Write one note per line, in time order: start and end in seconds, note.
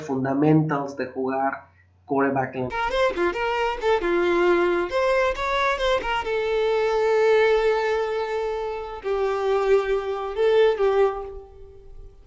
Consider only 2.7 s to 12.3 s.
2.70 2.90 A#4
2.90 3.13 C5
3.16 3.33 F4
3.33 3.77 A#4
3.81 4.01 A4
4.01 4.90 F4
4.90 5.34 C5
5.35 5.78 C#5
5.78 6.00 C5
6.02 6.24 A#4
6.24 9.02 A4
9.02 10.35 G4
10.35 10.77 A4
10.77 11.22 G4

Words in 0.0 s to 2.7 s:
fundamentals de jugar quarterback en